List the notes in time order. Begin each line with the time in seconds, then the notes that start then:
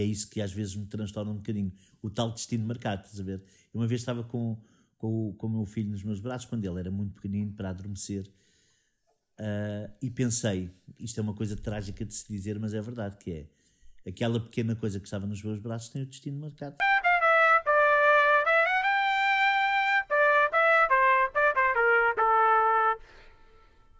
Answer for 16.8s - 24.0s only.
16.80 G5
17.03 F5
17.20 E5
17.66 D5
18.45 E5
18.65 F#5
18.83 G5
20.10 D5
20.52 E5
20.89 C5
21.34 D5
21.55 C5
21.75 A#4
22.17 A4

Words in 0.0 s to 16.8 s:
é isso que às vezes me transtorna um bocadinho. O tal destino marcado, estás a ver? Eu uma vez estava com, com, o- com o meu filho nos meus braços, quando ele era muito pequenino, para adormecer, ah, e pensei, isto é uma coisa trágica de se dizer, mas é verdade, que é aquela pequena coisa que estava nos meus braços tem o destino marcado,